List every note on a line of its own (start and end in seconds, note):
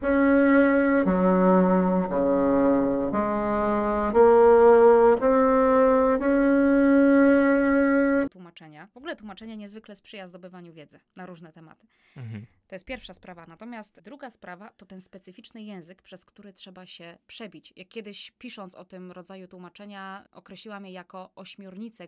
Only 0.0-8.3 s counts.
0.02 1.05 C#4
1.05 2.08 F#3
2.09 3.11 C#3
3.11 4.13 G#3
4.13 5.16 A#3
5.20 6.19 C4
6.19 8.26 C#4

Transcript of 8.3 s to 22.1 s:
tłumaczenia. W ogóle tłumaczenie niezwykle sprzyja zdobywaniu wiedzy na różne tematy. Mhm. To jest pierwsza sprawa. Natomiast druga sprawa to ten specyficzny język, przez który trzeba się przebić. Jak kiedyś pisząc o tym rodzaju tłumaczenia, określiłam je jako ośmiornicę,